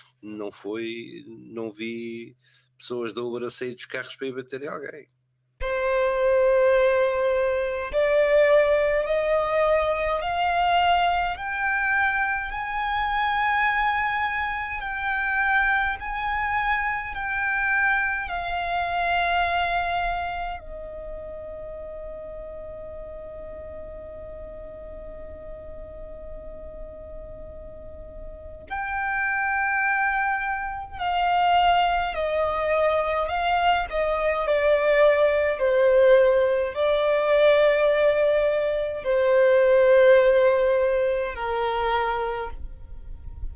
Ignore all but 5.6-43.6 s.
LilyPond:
\new Staff \with { instrumentName = "violin" } { \time 4/4 \tempo 4 = 52 c''2 d''4 dis''4 | f''4 g''4 gis''2 | g''4 gis''4 g''4 f''4~ | f''4 dis''2.~ |
dis''1 | g''2 f''4 dis''4 | f''8 dis''8 d''4 c''4 d''4~ | d''4 c''2 ais'4 | }